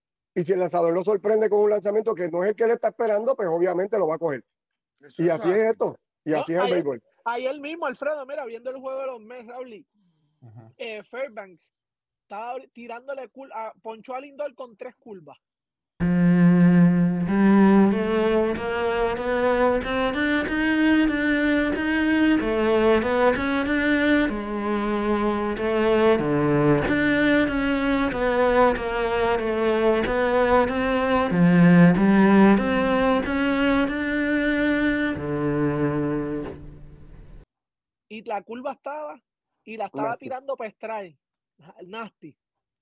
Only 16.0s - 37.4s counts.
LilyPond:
\new Staff \with { instrumentName = "cello" } { \time 4/4 \tempo 4 = 94 f2 g4 a4 | ais4 b4 c'8 d'8 dis'4 | d'4 dis'4 a4 b8 cis'8 | d'4 gis2 a4 |
d4 d'4 cis'4 b4 | ais4 a4 b4 c'4 | f4 g4 c'4 cis'4 | d'2 d2 | }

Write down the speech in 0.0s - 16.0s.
y si el lanzador lo sorprende con un lanzamiento que no es el que le está esperando, pues obviamente lo va a coger. y así es esto. Y así es el béisbol. Ayer mismo, Alfredo, mira, viendo el juego de los Mets, Raúl, eh, Fairbanks estaba tirándole a, ponchó al Lindor con tres curvas.